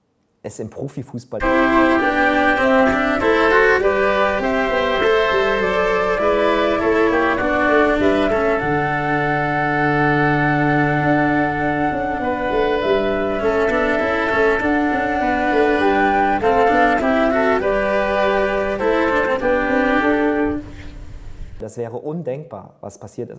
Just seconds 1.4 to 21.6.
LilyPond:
<<
  \new Staff \with { instrumentName = "flute" } { \time 4/4 \tempo 4 = 100 c''4 g''4 e''4 c''4 | d''4 e''2 d''4~ | d''4 cis''4 d''4 e''4 | fis''1~ |
fis''2. e''4~ | e''2 fis''2 | g''4 f''4 e''4 d''4~ | d''4 c''4 b'4 a'4 | }
  \new Staff \with { instrumentName = "oboe" } { \time 4/4 g'2. a'4 | b'4 c''2. | b'4 a'8 g'8 fis'4 b'8 a'8~ | a'1~ |
a'2 b'2 | a'2. b'4~ | b'4 a'4 g'8 a'8 b'4~ | b'4 a'4 g'2 | }
  \new Staff \with { instrumentName = "cello" } { \time 4/4 e'4 d'4 c'8 d'8 e'8 fis'8 | g'2 a'2 | e'2 d'4. cis'8 | d'1~ |
d'1 | cis'8 d'8 e'8 cis'8 d'2~ | d'4 c'8 d'8 e'8 fis'8 g'4~ | g'4 e'8 d'16 c'16 d'2 | }
  \new Staff \with { instrumentName = "tuba" } { \time 4/4 c'4 b4 c'4 a4 | g4 c'8 b8 a8 g8 fis4 | gis4 a8 ais8 b8 a8 g8 a8 | d1 |
d'4. cis'8 b8 a8 g4 | a8 b8 cis'8 a8 d'8 cis'8 b8 a8 | g4 a8 b8 c'4 g4~ | g4 a4 b8 c'8 d'4 | }
>>